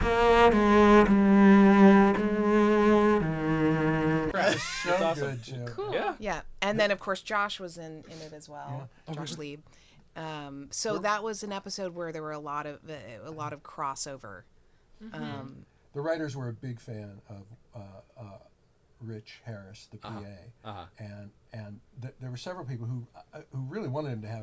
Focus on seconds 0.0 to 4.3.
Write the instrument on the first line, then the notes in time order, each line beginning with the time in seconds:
cello
0.02 A#3
0.52 G#3
1.07 G3
2.17 G#3
3.20 D#3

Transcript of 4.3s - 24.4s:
So That's awesome. good, Joe. Cool. Yeah. yeah, and then of course Josh was in in it as well. Josh Lieb. Um, so that was an episode where there were a lot of uh, a lot of crossover. Um, The writers were a big fan of uh, uh, Rich Harris, the PA, Uh-huh. and and th- there were several people who uh, who really wanted him to have